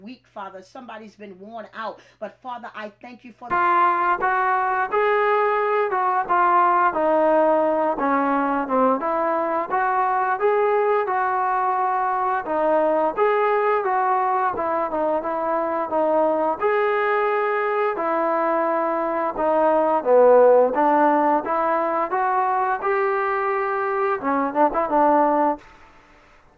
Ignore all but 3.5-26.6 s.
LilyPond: \new Staff \with { instrumentName = "trombone" } { \time 4/4 \tempo 4 = 87 f'4 fis'4 gis'4. fis'8 | f'4 dis'4. cis'4 c'8 | e'4 fis'4 gis'4 fis'4~ | fis'4 dis'4 gis'4 fis'4 |
e'8 dis'8 e'4 dis'4 gis'4~ | gis'4 e'2 dis'4 | b4 d'4 e'4 fis'4 | g'2 cis'8 d'16 e'16 d'4 | }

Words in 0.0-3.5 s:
weak, Father, somebody's been worn out. But Father, I thank you for